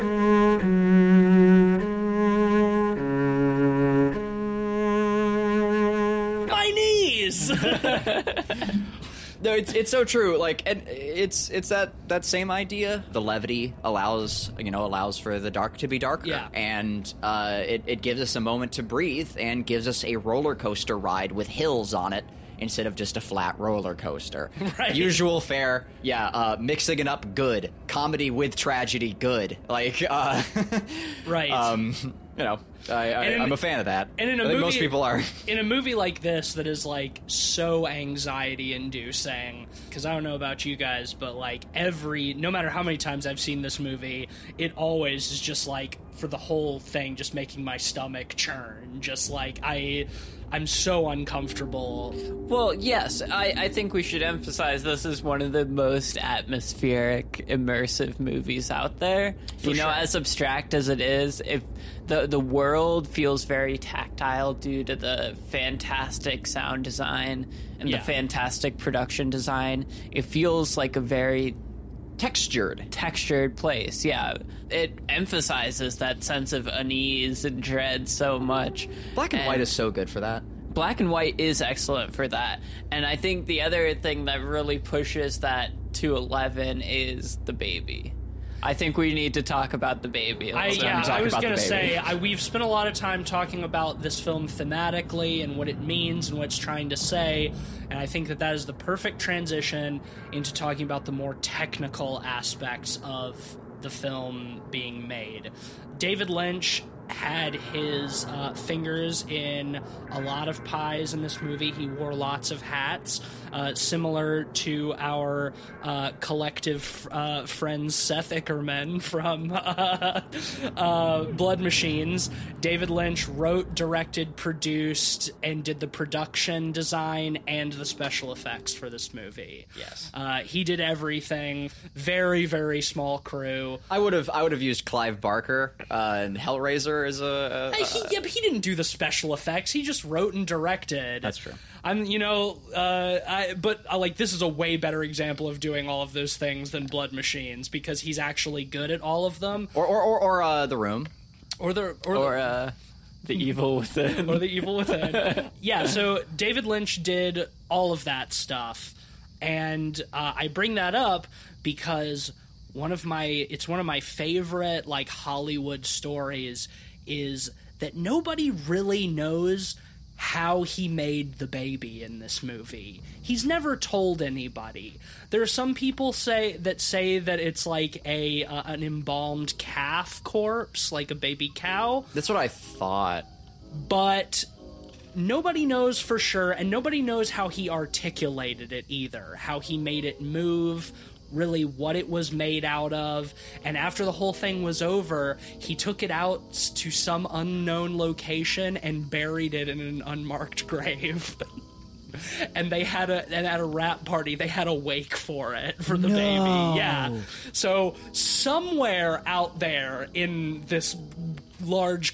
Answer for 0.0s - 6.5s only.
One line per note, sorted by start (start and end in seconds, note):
0.00 0.59 G#3
0.61 1.79 F#3
1.79 2.96 G#3
2.96 4.12 C#3
4.12 6.48 G#3